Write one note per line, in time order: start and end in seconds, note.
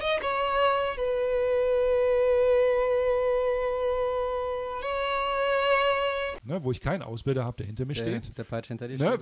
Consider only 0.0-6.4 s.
0.00 0.19 D#5
0.22 0.97 C#5
0.97 4.81 B4
4.81 6.35 C#5